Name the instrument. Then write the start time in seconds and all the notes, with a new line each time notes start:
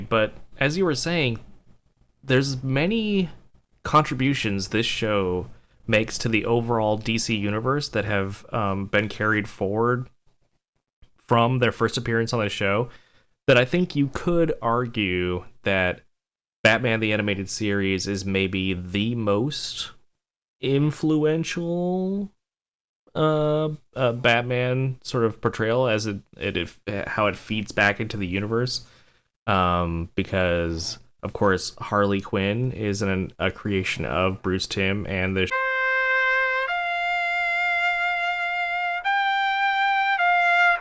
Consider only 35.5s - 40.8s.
trumpet
35.50 C5
36.67 F5
39.03 G5
40.18 F5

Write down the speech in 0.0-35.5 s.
But as you were saying, there's many contributions this show makes to the overall DC universe that have um, been carried forward from their first appearance on the show. That I think you could argue that Batman the Animated Series is maybe the most influential uh, uh Batman sort of portrayal as it, it it how it feeds back into the universe um because of course Harley Quinn is an, a creation of Bruce Timm and this